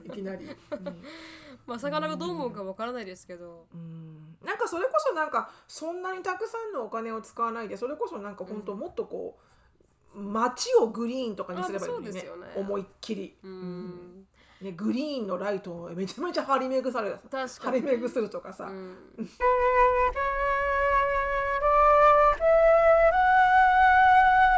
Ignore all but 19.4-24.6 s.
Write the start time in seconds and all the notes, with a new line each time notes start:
19.40 B4
20.14 C#5
21.60 D5
22.39 E5
23.11 F#5